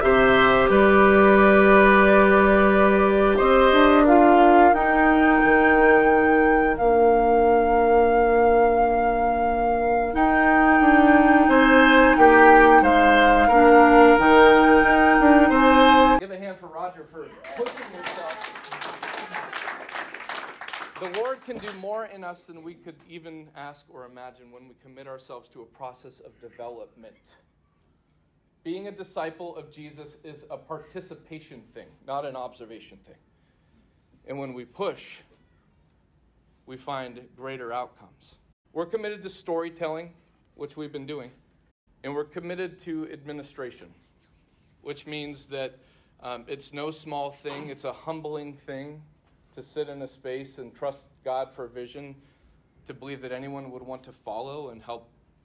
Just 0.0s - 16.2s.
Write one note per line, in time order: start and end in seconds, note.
0.00 0.69 C3
0.00 4.06 G4
0.00 0.70 C5
0.00 0.67 E5
0.69 3.39 G3
0.69 3.36 B4
0.69 3.37 D5
3.36 3.72 C4
3.36 4.03 C5
3.36 4.05 D#5
3.72 4.72 D4
4.03 4.74 F4
4.03 11.45 A#4
4.03 4.74 F5
4.72 5.40 D#4
4.72 6.76 D#4
4.72 6.76 G5
5.44 6.77 D#3
6.76 10.14 A#3
6.76 10.13 D4
6.76 10.14 F5
10.13 13.50 D#4
10.13 10.80 D#4
10.13 11.48 G5
10.80 11.47 D4
11.48 12.15 C4
11.48 12.16 C5
11.48 12.16 G#5
12.16 12.81 A#3
12.16 12.82 G4
12.16 12.83 G5
12.81 13.48 G#3
12.81 13.47 C5
12.81 14.18 F5
13.47 14.16 A#3
13.47 14.18 D4
13.47 15.49 A#4
14.18 14.82 D#3
14.18 16.19 D#4
14.18 15.53 G5
14.82 15.16 D#4
15.20 15.50 D4
15.49 16.17 C4
15.49 16.17 C5
15.49 16.19 G#5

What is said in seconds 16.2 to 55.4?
Give a hand for Roger for pushing himself. The Lord can do more in us than we could even ask or imagine when we commit ourselves to a process of development. Being a disciple of Jesus is a participation thing, not an observation thing. And when we push, we find greater outcomes. We're committed to storytelling, which we've been doing. And we're committed to administration, which means that um, it's no small thing, it's a humbling thing to sit in a space and trust God for vision, to believe that anyone would want to follow and help